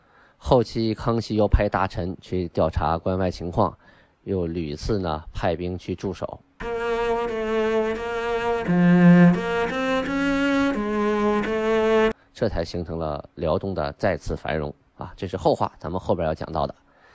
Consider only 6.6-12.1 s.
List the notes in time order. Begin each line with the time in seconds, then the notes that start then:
6.61 A#3
7.28 A3
7.96 A#3
8.67 F3
9.34 A#3
9.70 C4
10.06 C#4
10.74 G#3
11.45 A3